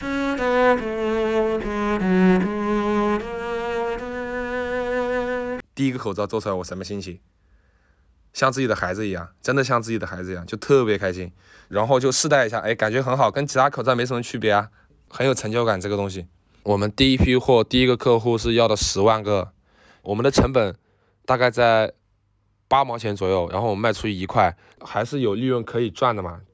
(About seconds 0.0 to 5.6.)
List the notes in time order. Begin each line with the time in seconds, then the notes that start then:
0.01 C#4
0.38 B3
0.79 A3
1.63 G#3
2.00 F#3
2.43 G#3
3.20 A#3
3.99 B3